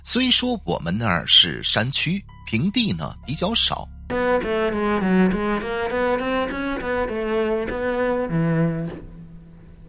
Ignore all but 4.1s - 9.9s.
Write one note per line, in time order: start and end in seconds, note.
4.10 4.40 B3
4.43 4.72 A3
4.72 5.01 G#3
5.01 5.31 F#3
5.32 5.61 G#3
5.61 5.90 A#3
5.90 6.19 B3
6.19 6.48 C4
6.51 6.80 C#4
6.80 7.08 B3
7.08 7.68 A3
7.69 8.29 B3
8.29 8.88 E3